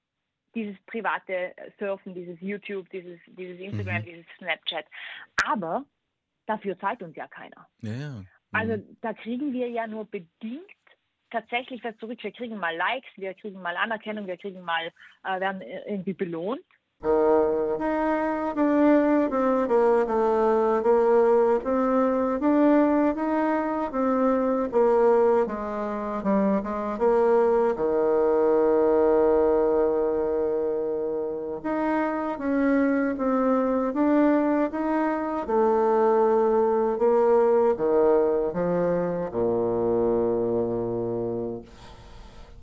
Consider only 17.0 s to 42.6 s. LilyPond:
\new Staff \with { instrumentName = "bassoon" } { \time 4/4 \tempo 4 = 78 dis4 dis'4 d'4 c'8 ais8 | a4 ais4 c'4 d'4 | dis'4 c'4 ais4 gis4 | g8 gis8 ais4 dis2~ |
dis2. dis'4 | cis'4 c'4 d'4 dis'4 | a2 ais4 dis4 | f4 ais,2. | }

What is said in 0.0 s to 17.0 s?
Dieses private Surfen, dieses YouTube, dieses, dieses Instagram, mhm. dieses Snapchat. Aber dafür zahlt uns ja keiner. Ja, ja. Mhm. Also da kriegen wir ja nur bedingt tatsächlich was zurück. Wir kriegen mal Likes, wir kriegen mal Anerkennung, wir kriegen mal, äh, werden irgendwie belohnt.